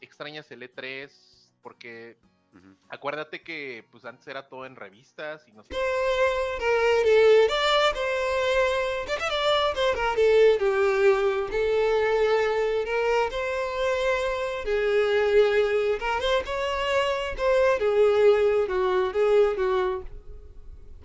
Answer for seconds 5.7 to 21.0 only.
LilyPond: \new Staff \with { instrumentName = "violin" } { \time 4/4 \tempo 4 = 134 c''2 ais'4 a'4 | d''4 c''2~ c''8 d''16 e''16 | d''4 c''8 ais'8 a'4 g'4~ | g'4 a'2. |
ais'4 c''2. | gis'2. ais'8 c''8 | cis''2 c''4 gis'4~ | gis'4 fis'4 gis'4 fis'4 | }